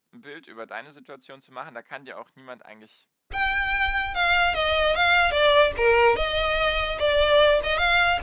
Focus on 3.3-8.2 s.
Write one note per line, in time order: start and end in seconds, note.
3.32 4.14 G5
4.14 4.54 F5
4.54 4.95 D#5
4.95 5.31 F5
5.31 5.72 D5
5.77 6.16 A#4
6.16 6.98 D#5
6.99 7.60 D5
7.63 7.78 D#5
7.78 8.19 F5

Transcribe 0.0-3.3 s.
ein Bild über deine Situation zu machen. Da kann dir auch niemand eigentlich